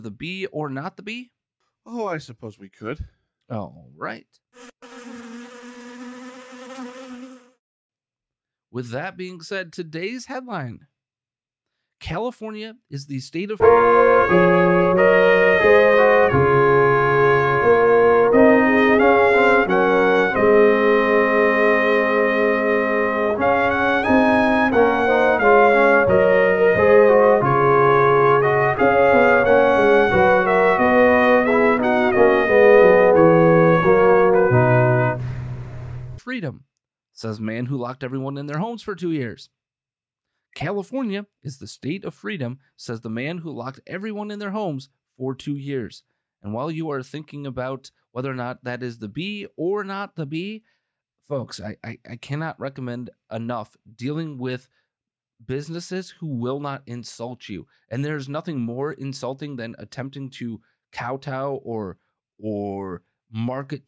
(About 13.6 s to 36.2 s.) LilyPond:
<<
  \new Staff \with { instrumentName = "trumpet" } { \time 4/4 \tempo 4 = 89 cis''2 dis''2 | cis''2. dis''4 | f''4 fis''4 dis''2~ | dis''2~ dis''8 f''8 fis''8 gis''8~ |
gis''8 fis''4 f''4 dis''4.~ | dis''8 cis''4. dis''8 f''4 fis''8~ | fis''4 e''8 dis''4 e''8 fis''8 dis''8~ | dis''4 cis''4.~ cis''16 b'4~ b'16 | }
  \new Staff \with { instrumentName = "horn" } { \time 4/4 ais'8 c''8 cis''2 c''4 | gis'2 ais'4. gis'8~ | gis'4 ais'4 gis'2~ | gis'1~ |
gis'8 ais'8 c''8 cis''4.~ cis''16 ais'16 c''8~ | c''8 gis'2 cis''4.~ | cis''8 b'8 ais'8 b'4 gis'8 fis'4 | gis'2 fis'2 | }
  \new Staff \with { instrumentName = "trombone" } { \time 4/4 f'4 gis'4 ais'4 gis'8 fis'8 | f'2. dis'4 | cis'8 c'8 cis'4 c'2~ | c'2~ c'8 cis'4 dis'8~ |
dis'8 cis'8 dis'8 f'8 cis'8 ais'4 gis'8 | fis'8 f'4. fis'8 gis'4 cis'8~ | cis'8 fis'2 e'8 dis'8 cis'8 | b2 ais4 dis'4 | }
  \new Staff \with { instrumentName = "tuba" } { \time 4/4 ais4 f4 fis4 gis4 | cis2 ais4 c'4 | cis'4 fis4 gis2~ | gis2~ gis8 cis'4 c'8~ |
c'8 ais4 gis4 fis4 gis8~ | gis8 cis2 cis'8 b8 ais8 | gis8 fis4 b2 ais8 | gis8 fis8 e4 fis4 b,4 | }
>>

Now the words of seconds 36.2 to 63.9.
freedom, says man who locked everyone in their homes for two years. California is the state of freedom, says the man who locked everyone in their homes for two years. And while you are thinking about whether or not that is the Bee or not the Bee, folks, I, I, I cannot recommend enough dealing with businesses who will not insult you. And there's nothing more insulting than attempting to kowtow or or market